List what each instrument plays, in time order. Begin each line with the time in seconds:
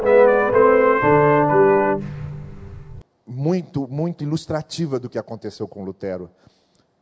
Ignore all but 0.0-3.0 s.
0.00 tuba G#3, trombone B3, horn B4, trumpet E5
0.26 trumpet D5
0.51 tuba A3, trombone C4, trumpet C5
1.00 tuba D3, trombone D4, horn A4
1.48 tuba G3, horn G4, trumpet B4